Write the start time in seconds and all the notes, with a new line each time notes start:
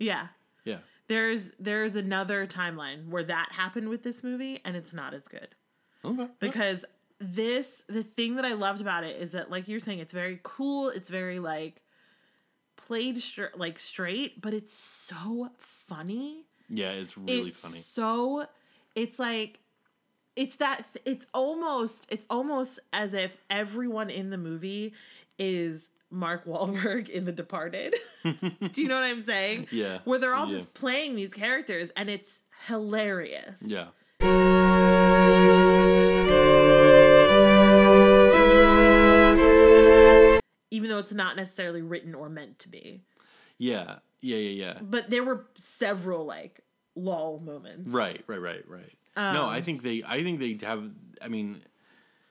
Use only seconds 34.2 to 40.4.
34.20 F#3 F#4 A#4 C#5
36.25 D3 C5 D5
37.27 G3 G4 B4
38.31 G#3 E4 E5
39.36 A3 A4 C5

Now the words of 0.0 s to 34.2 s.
Yeah. Yeah. there's there's another timeline where that happened with this movie and it's not as good Okay. because this the thing that i loved about it is that like you're saying it's very cool it's very like played like straight but it's so funny yeah, it's really it's funny. so it's like it's that it's almost it's almost as if everyone in the movie is Mark Wahlberg in The Departed. Do you know what I'm saying? Yeah. Where they're all Yeah. just playing these characters and it's hilarious. Yeah.